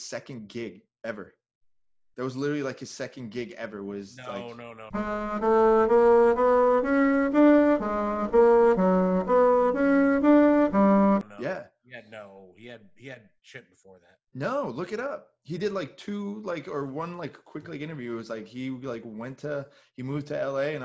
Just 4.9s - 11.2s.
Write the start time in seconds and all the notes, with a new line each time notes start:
4.93 G#3
5.40 A3
5.88 A#3
6.35 B3
6.82 C#4
7.32 D4
7.79 G#3
8.32 A#3
8.76 F#3
9.26 B3
9.73 C#4
10.21 D4
10.72 G3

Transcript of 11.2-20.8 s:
no. Yeah. He had no. He had he had shit before that. No, look it up. He did like two, like or one, like quick like interview. It was like he like went to he moved to L.A. and